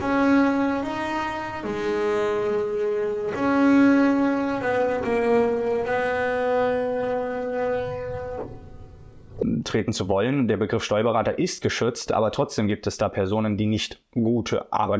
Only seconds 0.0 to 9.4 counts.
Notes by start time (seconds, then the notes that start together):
0.00 C#4
0.83 D#4
1.63 G#3
3.34 C#4
4.61 B3
5.04 A#3
5.85 B3